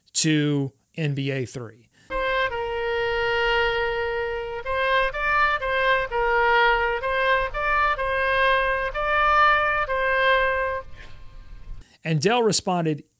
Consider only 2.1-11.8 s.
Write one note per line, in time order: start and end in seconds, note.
2.10 2.50 C5
2.50 4.63 A#4
4.64 5.12 C5
5.12 5.60 D5
5.60 6.07 C5
6.11 7.01 A#4
7.01 7.49 C5
7.53 7.97 D5
7.97 8.91 C5
8.94 9.87 D5
9.87 10.81 C5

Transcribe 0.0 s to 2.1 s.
to NBA three?